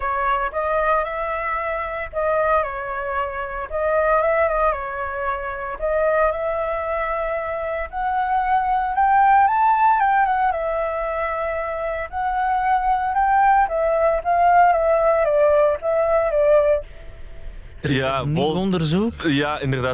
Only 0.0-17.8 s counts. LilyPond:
\new Staff \with { instrumentName = "flute" } { \time 4/4 \tempo 4 = 114 cis''4 dis''4 e''2 | dis''4 cis''2 dis''4 | e''8 dis''8 cis''2 dis''4 | e''2. fis''4~ |
fis''4 g''4 a''4 g''8 fis''8 | e''2. fis''4~ | fis''4 g''4 e''4 f''4 | e''4 d''4 e''4 d''4 | }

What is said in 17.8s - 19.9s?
Er is Ja, vol- onderzoek. Ja, inderdaad.